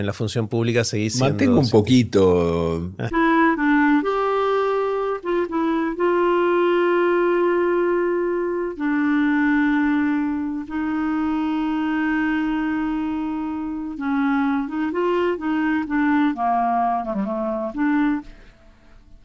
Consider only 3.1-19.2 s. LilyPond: \new Staff \with { instrumentName = "clarinet" } { \time 4/4 \tempo 4 = 127 e'4 d'4 g'2~ | g'8 f'8 e'4 f'2~ | f'1 | d'1 |
dis'1~ | dis'2. cis'4~ | cis'8 dis'8 f'4 dis'4 d'4 | ais4. a16 g16 a4 d'4 | }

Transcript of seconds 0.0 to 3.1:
la función pública seguís siendo... Mantengo un poquito...